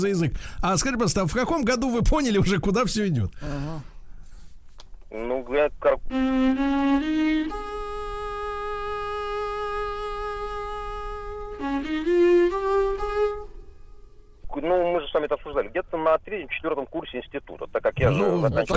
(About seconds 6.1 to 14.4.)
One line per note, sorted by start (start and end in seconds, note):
6.10 6.56 C4
6.56 7.01 C#4
7.01 7.46 D#4
7.49 11.59 G#4
11.59 11.82 C#4
11.84 12.05 D#4
12.05 12.50 F4
12.50 12.96 G4
12.98 13.43 G#4